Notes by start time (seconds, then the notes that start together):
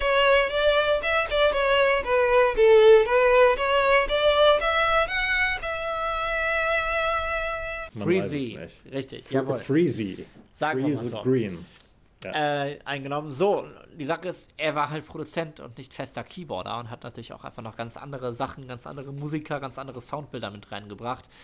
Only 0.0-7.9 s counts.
0.00 C#5
0.49 D5
1.02 E5
1.30 D5
1.52 C#5
2.04 B4
2.56 A4
3.05 B4
3.56 C#5
4.08 D5
4.60 E5
5.07 F#5
5.62 E5